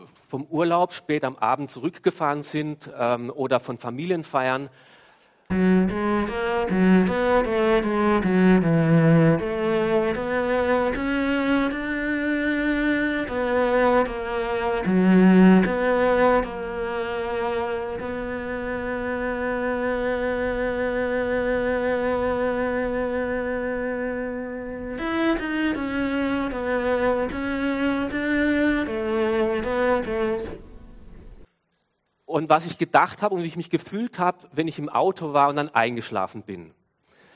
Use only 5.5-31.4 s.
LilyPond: \new Staff \with { instrumentName = "cello" } { \time 4/4 \tempo 4 = 77 fis8 gis8 ais8 fis8 b8 a8 gis8 fis8 | e4 a4 b4 cis'4 | d'2 b4 ais4 | fis4 b4 ais2 |
b1~ | b1~ | b4 e'8 dis'8 cis'4 b4 | cis'4 d'4 a4 b8 a8 | }